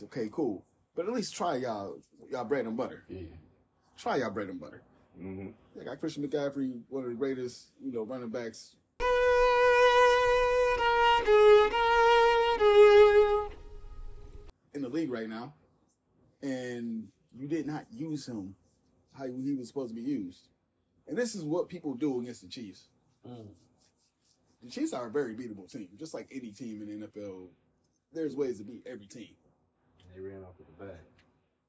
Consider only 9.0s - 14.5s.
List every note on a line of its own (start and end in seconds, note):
9.00 10.77 B4
10.77 11.22 A#4
11.25 11.70 G#4
11.70 12.57 A#4
12.57 13.47 G#4